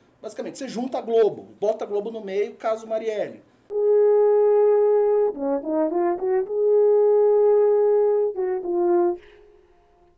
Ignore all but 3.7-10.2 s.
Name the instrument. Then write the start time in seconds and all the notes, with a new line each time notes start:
horn
3.70 G#4
5.34 C#4
5.63 D#4
5.90 F4
6.18 F#4
6.45 G#4
8.34 F#4
8.63 F4